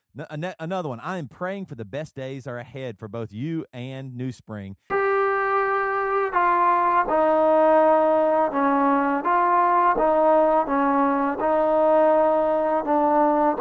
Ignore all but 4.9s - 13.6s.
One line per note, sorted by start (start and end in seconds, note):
4.90 6.32 G4
6.32 7.05 F4
7.09 8.51 D#4
8.51 9.23 C#4
9.23 9.96 F4
9.98 10.66 D#4
10.66 11.38 C#4
11.40 12.84 D#4
12.84 13.56 D4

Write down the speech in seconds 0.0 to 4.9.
Another one. I am praying for the best days are ahead for both you and New Spring,